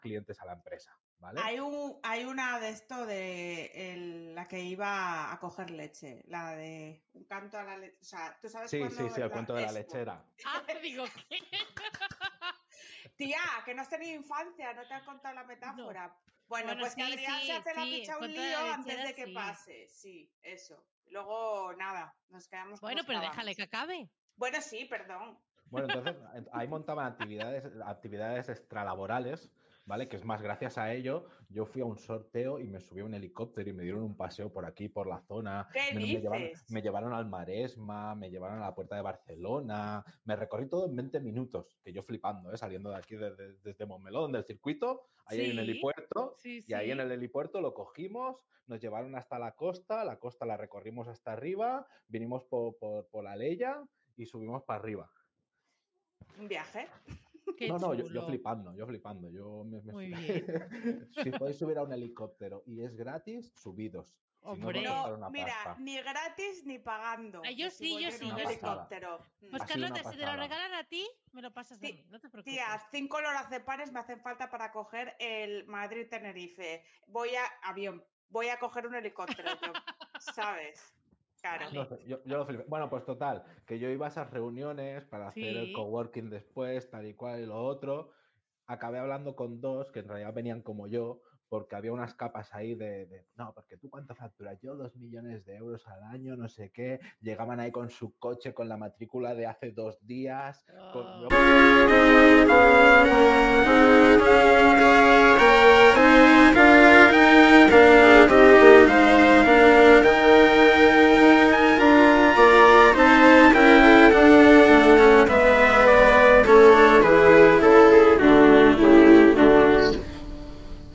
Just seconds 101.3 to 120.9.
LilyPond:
<<
  \new Staff \with { instrumentName = "trumpet" } { \time 4/4 \tempo 4 = 103 cis''4 dis''4 f''4 fis''4~ | fis''4 f''2 g''4 | gis''4 f''4 g''4 f''4 | dis''4 f''2 g''4~ |
g''4. gis''8 ais''2 | a''4 g''4 fis''2 | e''4 d''4 cis''4 b'4 | a'8 gis'8 fis'4 g'4 fis'4 | }
  \new Staff \with { instrumentName = "viola" } { \time 4/4 gis'2. ais'4 | gis'2 cis''2 | c''4 ais'2~ ais'8 gis'8 | g'4 c''4 ais'2~ |
ais'2. d''4 | c''4 ais'8 a'2~ a'8 | b'2 a'4 gis'4 | a'4 d'4 e'4 d'4 | }
  \new Staff \with { instrumentName = "cello" } { \time 4/4 f'4 dis'4 cis'2 | dis'4 cis'4 gis'4 ais'4 | dis'4 f'4 dis'4 d'4 | dis'2 d'4 dis'4~ |
dis'2 f'2 | dis'4 e'4 d'4. cis'8 | b2 cis'8 d'8 e'4~ | e'4 a2. | }
  \new Staff \with { instrumentName = "bassoon" } { \time 4/4 cis'4 c'4 b4 ais4 | c'4 cis'2 ais4 | c'4 d'4 dis'4 ais4 | c'8 ais8 gis4 ais4 dis4~ |
dis4 dis'4 d'4 ais4 | c'4 cis'4 d'4 a4 | gis2 a4 e4 | cis4 d4 cis4 d4 | }
>>